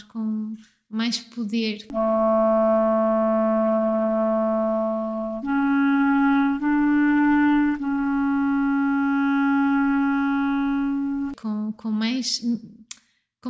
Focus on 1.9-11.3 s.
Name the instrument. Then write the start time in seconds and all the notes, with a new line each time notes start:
clarinet
1.90 A3
5.42 C#4
6.59 D4
7.78 C#4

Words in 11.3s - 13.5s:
com, com, mais, com